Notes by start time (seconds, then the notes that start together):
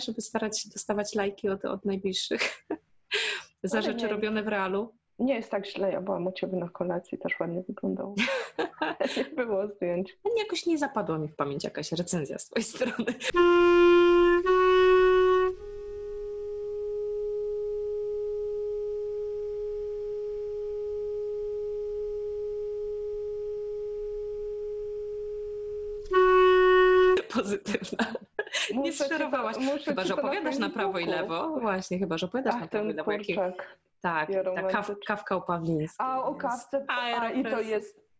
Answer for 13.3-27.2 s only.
13.34 F4
14.43 F#4
15.51 G#4
26.10 F#4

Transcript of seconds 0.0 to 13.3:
Żeby starać się dostawać lajki od, od najbliższych za rzeczy nie. robione w realu. Nie jest tak źle, ja byłam u Ciebie na kolacji, też ładnie wyglądało. nie było zdjęć. Jakoś nie zapadła mi w pamięć jakaś recenzja z Twojej strony